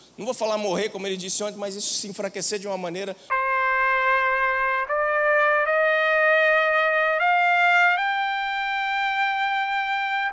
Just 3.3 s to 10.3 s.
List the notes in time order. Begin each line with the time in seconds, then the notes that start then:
3.30 C5
4.88 D5
5.66 D#5
7.19 F5
7.97 G5